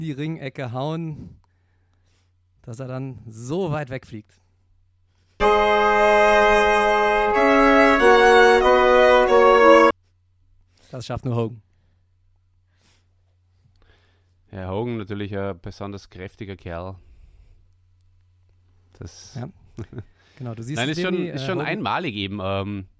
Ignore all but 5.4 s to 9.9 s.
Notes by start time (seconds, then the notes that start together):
5.40 G#3 G#4 C5 D#5
7.32 C#4 C#5 E5
7.98 A#3 F#4 F#5
8.60 B3 B4 D#5
9.27 A#3 C#5
9.59 E4